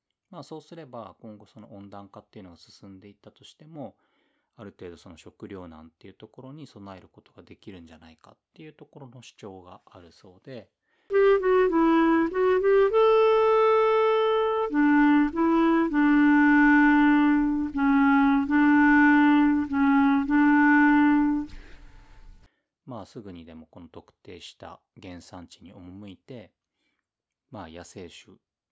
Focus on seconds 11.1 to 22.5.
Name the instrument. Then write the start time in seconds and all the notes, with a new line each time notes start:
clarinet
11.10 G4
11.39 F#4
11.68 E4
12.31 F#4
12.60 G4
12.90 A4
14.70 D4
15.32 E4
15.89 D4
17.73 C#4
18.46 D4
19.67 C#4
20.26 D4